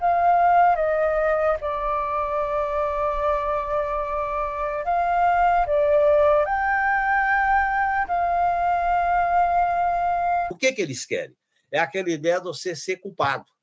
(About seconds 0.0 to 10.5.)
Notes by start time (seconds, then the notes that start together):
0.00 F5
0.75 D#5
1.60 D5
4.85 F5
5.66 D5
6.45 G5
8.07 F5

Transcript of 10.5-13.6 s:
O que, que eles querem? É aquela ideia de você ser culpado,